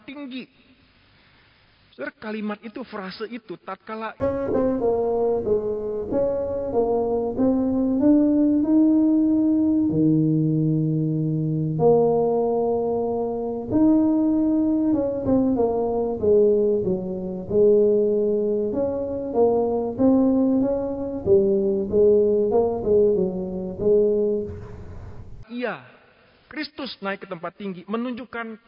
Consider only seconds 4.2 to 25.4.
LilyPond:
\new Staff \with { instrumentName = "tuba" } { \time 4/4 \tempo 4 = 95 cis'8 c'8 ais4 gis4 cis'4 | ais4 c'4 d'4 dis'4~ | dis'4 dis2. | ais2. dis'4~ |
dis'4 cis'8 c'8 ais4 gis4 | fis4 gis2 cis'4 | ais4 c'4 cis'4 g4 | gis4 ais8 gis8 fis4 gis4 | }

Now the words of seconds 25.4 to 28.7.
ia, Kristus naik ke tempat tinggi, menunjukkan